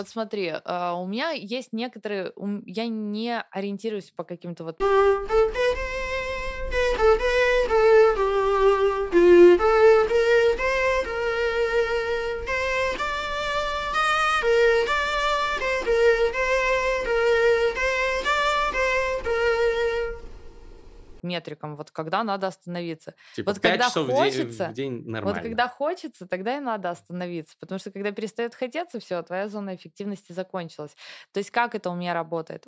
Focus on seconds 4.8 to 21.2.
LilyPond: \new Staff \with { instrumentName = "viola" } { \time 4/4 \tempo 4 = 125 g'4 a'8 b'8 c''2 | b'8 a'8 b'4 a'4 g'4~ | g'4 f'4 a'4 ais'4 | c''4 ais'2. |
c''4 d''2 dis''4 | ais'4 d''4. c''8 ais'4 | c''4. ais'4. c''4 | d''4 c''4 ais'2 | }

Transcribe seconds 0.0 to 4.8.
вот смотри, а, у меня есть некоторые, я не ориентируюсь по каким-то вот